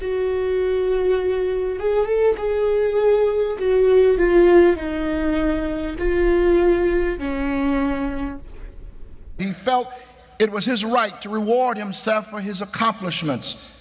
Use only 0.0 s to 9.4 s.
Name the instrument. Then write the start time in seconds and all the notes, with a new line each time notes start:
viola
0.00 F#4
1.79 G#4
2.05 A4
2.37 G#4
3.58 F#4
4.17 F4
4.76 D#4
5.98 F4
7.18 C#4